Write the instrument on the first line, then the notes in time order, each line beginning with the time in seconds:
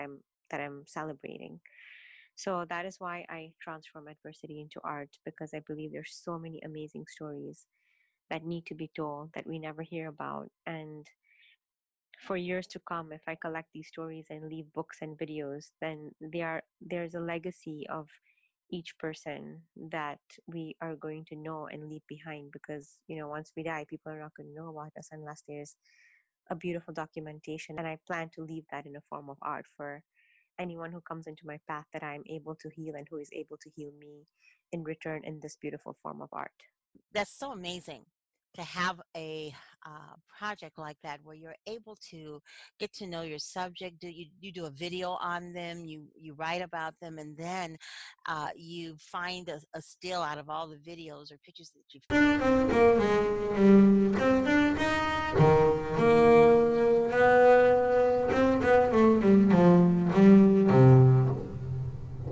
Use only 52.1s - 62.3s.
double bass
52.10 D4
52.39 C4
52.71 A#3
52.98 G#3
53.55 G3
54.19 C4
54.45 D4
54.77 D#4
55.38 D#3
55.97 A#3
57.10 B3
58.31 C4
58.62 B3
58.92 A3
59.22 G3
59.51 F3
60.13 G3
60.69 C3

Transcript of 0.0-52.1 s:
i'm that i'm celebrating so that is why i transform adversity into art because i believe there's so many amazing stories that need to be told that we never hear about. And for years to come if i collect these stories and leave books and videos then there there's a legacy of each person that we are going to know and leave behind because you know once we die people are not going to know about us unless there's a beautiful documentation. And i plan to leave that in a form of art for anyone who comes into my path that i'm able to heal and who is able to heal me in return in this beautiful form of art. That's so amazing to have a uh, project like that where you're able to get to know your subject do you, you do a video on them you you write about them and then uh, you find a, a still out of all the videos or pictures that you've